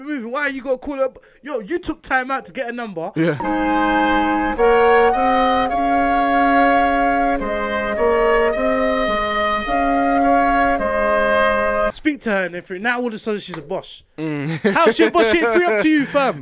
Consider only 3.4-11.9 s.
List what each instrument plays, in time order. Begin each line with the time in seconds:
3.40 bassoon G#3, clarinet D#4, oboe C5, flute G#5
4.56 bassoon A#3, clarinet A#4, oboe C#5, flute F#5
5.12 bassoon C4, clarinet G#4, oboe D#5
5.68 bassoon C#4, oboe C#5, flute F5
7.39 bassoon G#3, oboe C5, flute D#5
7.96 bassoon A#3, oboe C#5
8.51 bassoon C4, oboe D#5
9.07 bassoon G#3
9.65 bassoon C#4, flute F5
10.23 oboe C#5
10.78 bassoon G#3, oboe C5, flute D#5